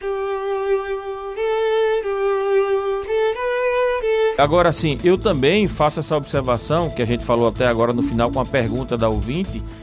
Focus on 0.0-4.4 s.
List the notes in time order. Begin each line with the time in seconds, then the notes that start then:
0.01 G4
1.36 A4
2.03 G4
3.07 A4
3.35 B4
4.01 A4